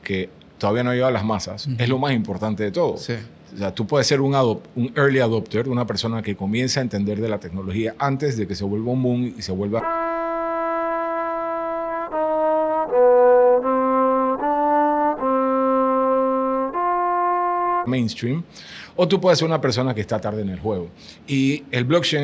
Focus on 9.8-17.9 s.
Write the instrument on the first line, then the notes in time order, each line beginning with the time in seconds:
trombone
9.80 E4
12.11 D#4
12.88 B3
13.61 C4
14.39 D4
15.19 C4
16.72 F4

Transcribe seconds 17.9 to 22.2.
mainstream, o tú puedes ser una persona que está tarde en el juego. Y el blockchain